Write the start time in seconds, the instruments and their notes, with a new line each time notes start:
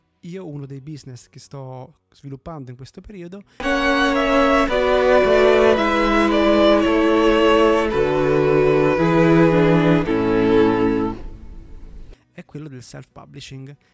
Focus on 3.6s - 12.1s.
3.60 cello A#3, viola C#4, violin C#5 F#5
4.15 violin E5
4.68 cello B3, viola F#4, violin B4 D5
5.24 cello A3
5.76 cello G#3, viola E4, violin E5
6.31 violin D5
6.80 cello A3, violin A4 C#5
7.90 cello D3, viola F#4, violin B4
8.97 cello E3, viola E4, violin G#4
9.51 viola D4
10.05 cello A2, viola C#4, violin E4 A4